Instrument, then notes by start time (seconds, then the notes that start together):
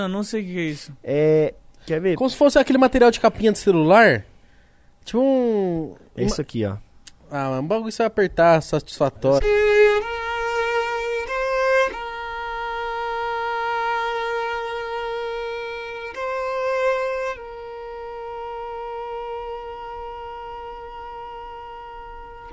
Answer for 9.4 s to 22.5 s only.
violin
9.42 G#4
10.01 A#4
11.27 C5
11.92 A#4
16.14 C5
17.36 A#4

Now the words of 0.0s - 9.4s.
Não, não sei o que é isso. É. Quer ver? Como se fosse aquele material de capinha de celular. Tipo um. É isso aqui, ó. Ah, um bagulho que você vai apertar Eu satisfatório.